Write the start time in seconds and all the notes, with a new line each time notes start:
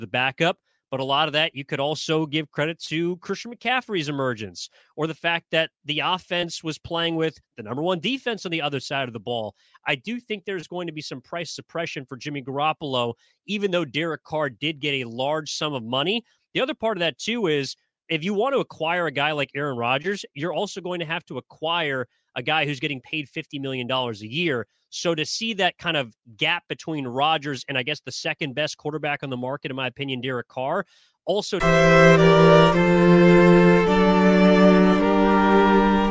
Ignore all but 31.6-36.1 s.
31.60 E3 G4 C5 E5
32.16 A#4 D5
32.72 F3 F4 A4 C5
33.86 F#3 D4 D5
34.96 G3 A#4
35.03 G4